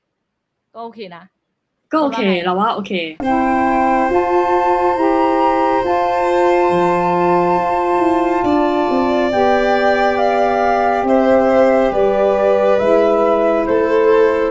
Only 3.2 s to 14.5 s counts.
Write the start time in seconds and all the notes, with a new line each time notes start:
3.20 C4 E4 C5 G5
4.08 F4 A5
4.95 E4 G4 A#5
5.82 F4 A5
6.69 F3
7.56 F4
7.98 E4
8.43 D4 D5
8.89 C4
9.31 B3 G4 G5
10.17 F5
11.03 C4 C5 E5
11.90 G3 B4 D5
12.78 G#3 E4 E5
13.66 A3 A4 C5